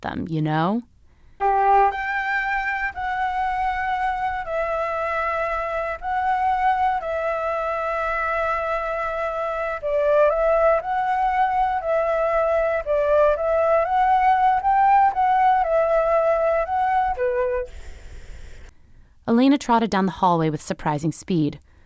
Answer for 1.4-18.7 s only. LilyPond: \new Staff \with { instrumentName = "flute" } { \time 4/4 \tempo 4 = 118 g'4 g''2 fis''4~ | fis''2 e''2~ | e''4 fis''2 e''4~ | e''1~ |
e''8 d''4 e''4 fis''4.~ | fis''8 e''2 d''4 e''8~ | e''8 fis''4. g''4 fis''4 | e''2 fis''4 b'4 | }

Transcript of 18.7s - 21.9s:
Elena trotted down the hallway with surprising speed.